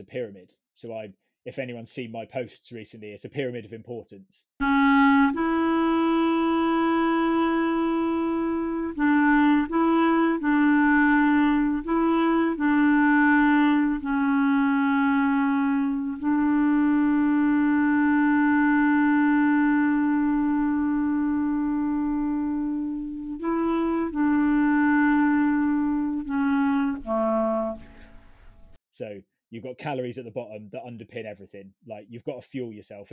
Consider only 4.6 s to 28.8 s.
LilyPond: \new Staff \with { instrumentName = "clarinet" } { \time 4/4 \tempo 4 = 83 cis'4 e'2.~ | e'2 d'4 e'4 | d'2 e'4 d'4~ | d'4 cis'2. |
d'1~ | d'1~ | d'2 e'4 d'4~ | d'2 cis'4 a4 | }